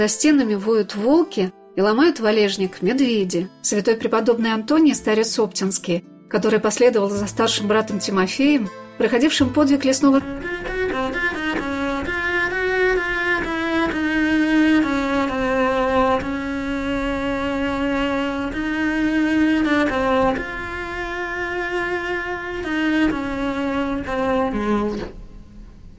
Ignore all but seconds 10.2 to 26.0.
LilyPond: \new Staff \with { instrumentName = "cello" } { \time 4/4 \tempo 4 = 130 cis'8 f'8 fis'8 c'8 f'8 dis'8 cis'4 | f'4 fis'4 f'4 e'4 | dis'2 cis'4 c'4~ | c'4 cis'2.~ |
cis'2 dis'2~ | dis'8 d'8 c'4 f'2~ | f'2. dis'4 | cis'2 c'4 gis4 | }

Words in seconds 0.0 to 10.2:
за стенами воют волки и ломают валежник медведи? Святой преподобный Антоний, старец Оптинский, который последовал за старшим братом Тимофеем, проходившим подвиг лесного